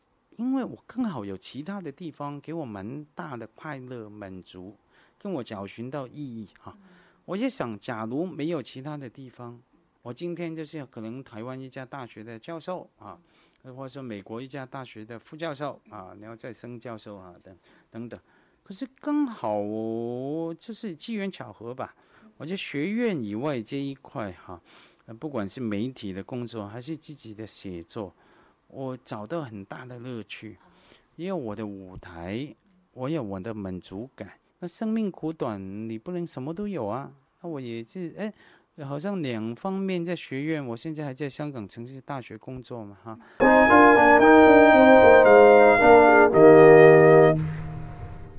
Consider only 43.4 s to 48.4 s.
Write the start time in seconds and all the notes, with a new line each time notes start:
43.40 C4 D#4 C5 G#5
43.67 D4 F4 A#4
43.95 A#3 D4
44.18 D#4 G5
44.46 D4
44.72 C4 C5
45.03 A#3
45.24 G#3 F5
45.78 A#3 D4 A#4
46.06 G#4
46.30 D#3 A#3 G4 D#5